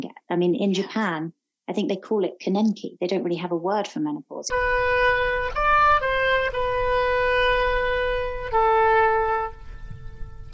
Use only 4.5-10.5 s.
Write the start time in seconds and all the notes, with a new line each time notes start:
4.50 B4
5.54 D5
6.00 C5
6.52 B4
8.51 A4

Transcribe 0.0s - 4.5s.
get. I mean, in yeah. Japan, I think they call it konenki. They don't really have a word for menopause.